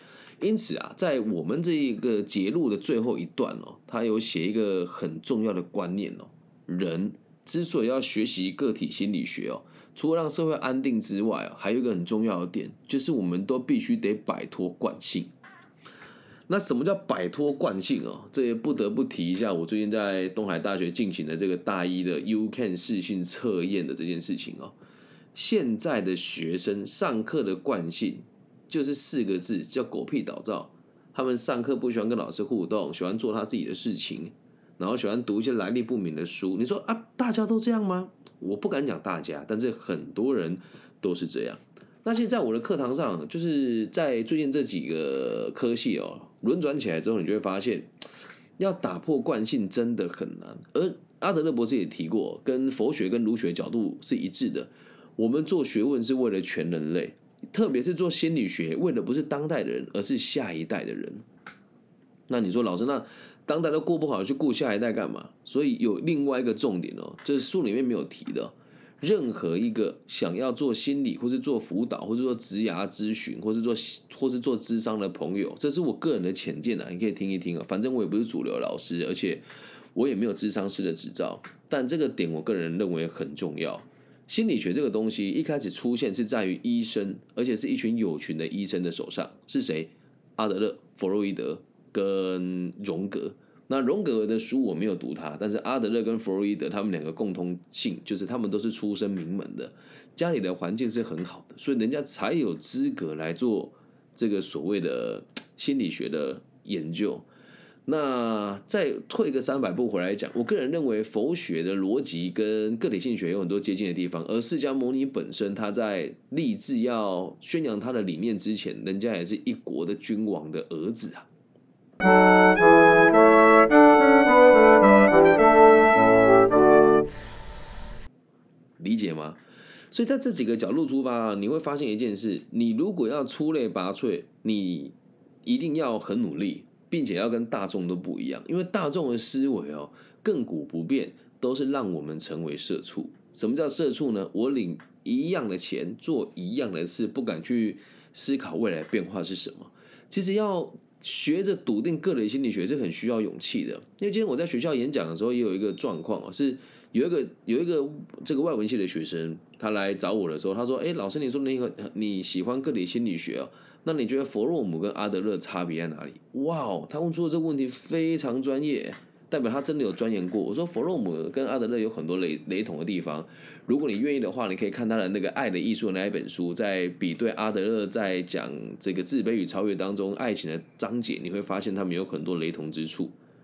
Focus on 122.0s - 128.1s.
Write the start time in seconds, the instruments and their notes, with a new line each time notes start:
122.00 bassoon F#3, horn D#4, saxophone A4, trumpet F#5
122.55 bassoon E3, horn E4, saxophone G#4, trumpet G#5
123.11 bassoon A3, saxophone C#5, trumpet E5
123.67 horn D4, bassoon D4, saxophone A4, trumpet F#5
123.98 bassoon C#4
124.25 bassoon B3, saxophone B4
124.52 bassoon A3
124.81 bassoon G3, trumpet E5
125.07 bassoon E3, saxophone G4, trumpet F#5
125.24 trumpet G5
125.34 bassoon A3, saxophone A4, trumpet E5
125.93 bassoon A2, horn C#4
126.22 saxophone G4
126.50 bassoon D3, horn A3, saxophone F#4, trumpet D5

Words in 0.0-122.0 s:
因此啊，在我们这一个节录的最后一段哦，他有写一个很重要的观念哦。人之所以要学习个体心理学哦，除了让社会安定之外哦，还有一个很重要的点，就是我们都必须得摆脱惯性。那什么叫摆脱惯性哦？这也不得不提一下，我最近在东海大学进行的这个大一的 U Can 试训测验的这件事情哦。现在的学生上课的惯性。就是四个字，叫狗屁倒灶。他们上课不喜欢跟老师互动，喜欢做他自己的事情，然后喜欢读一些来历不明的书。你说啊，大家都这样吗？我不敢讲大家，但是很多人都是这样。那现在我的课堂上，就是在最近这几个科系哦，轮转起来之后，你就会发现，要打破惯性真的很难。而阿德勒博士也提过，跟佛学跟儒学角度是一致的。我们做学问是为了全人类。特别是做心理学，为的不是当代的人，而是下一代的人。那你说，老师，那当代都过不好，去顾下一代干嘛？所以有另外一个重点哦，这是书里面没有提的。任何一个想要做心理，或是做辅导，或是做职涯咨询，或是做或是做智商的朋友，这是我个人的浅见啊，你可以听一听啊。反正我也不是主流老师，而且我也没有智商师的执照，但这个点我个人认为很重要。心理学这个东西一开始出现是在于医生，而且是一群有群的医生的手上。是谁？阿德勒、弗洛伊德跟荣格。那荣格的书我没有读他，但是阿德勒跟弗洛伊德他们两个共通性就是他们都是出身名门的，家里的环境是很好的，所以人家才有资格来做这个所谓的心理学的研究。那再退个三百步回来讲，我个人认为佛学的逻辑跟个体心理学有很多接近的地方，而释迦牟尼本身他在立志要宣扬他的理念之前，人家也是一国的君王的儿子啊，